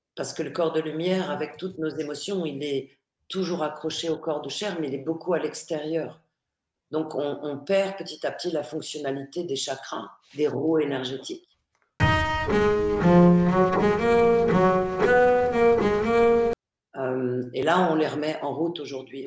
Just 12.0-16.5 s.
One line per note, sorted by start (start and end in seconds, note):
12.00 12.49 D#4
12.51 13.01 G#3
13.02 13.50 F3
13.50 13.75 F#3
13.80 13.99 G#3
13.99 14.49 A#3
14.51 15.02 F#3
15.05 15.52 B3
15.52 15.77 A#3
15.80 16.04 G#3
16.04 16.53 A#3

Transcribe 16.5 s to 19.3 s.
Euh, et là, on les remet en route aujourd'hui.